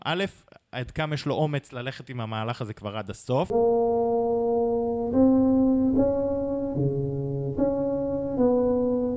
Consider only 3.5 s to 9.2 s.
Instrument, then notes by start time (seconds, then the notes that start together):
tuba
3.50 A#3
5.13 C4
5.96 C#4
6.75 C#3
7.57 C#4
8.37 B3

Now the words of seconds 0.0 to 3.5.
א', עד כמה יש לו אומץ ללכת עם המהלך הזה כבר עד הסוף?